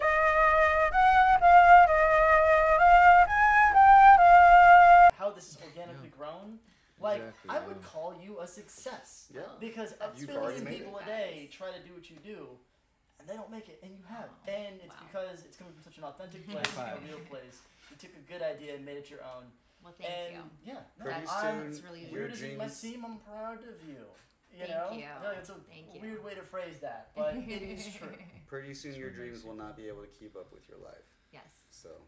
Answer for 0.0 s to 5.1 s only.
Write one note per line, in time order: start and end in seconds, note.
0.00 0.91 D#5
0.91 1.38 F#5
1.40 1.86 F5
1.86 2.78 D#5
2.78 3.25 F5
3.26 3.73 G#5
3.73 4.17 G5
4.17 5.10 F5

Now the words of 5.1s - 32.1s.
how this is organically grown, like Exactly, I yeah. would call you a success. Yeah. Because a You've billion people it. a day Nice. try to do what you do, and they don't make it, and you have. Wow. And it's Wow. because it's coming from such an authentic place, a real place. You took a good idea and made it your own. Well, thank and you. yeah, no, Pretty I'm, soon, It's really your weird as it dreams. seem, I'm proud of you. You Thank know, you. I feel like it's a Thank you. weird way to phrase that, but it is true. Pretty soon, your dreams will not be able to keep up with your life. Yes, So